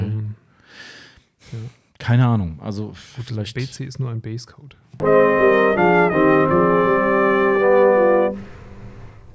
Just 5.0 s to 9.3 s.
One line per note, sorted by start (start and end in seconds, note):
5.00 5.37 G#3
5.00 5.74 C4
5.00 5.37 C5
5.00 5.76 D#5
5.38 5.75 G3
5.38 5.77 A#4
5.74 6.10 F3
5.74 6.11 D4
5.74 6.11 G#4
5.74 6.09 F5
6.09 6.48 D#3
6.09 7.59 C4
6.09 6.48 G4
6.09 6.46 D#5
6.49 6.85 F3
6.49 6.88 G#4
6.49 8.34 D5
6.85 8.33 G3
6.85 7.95 G4
7.59 8.33 B3
7.95 8.32 F4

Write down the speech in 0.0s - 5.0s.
Ähm, ja. Keine Ahnung. Also vielleicht. BC ist nur ein Basecode.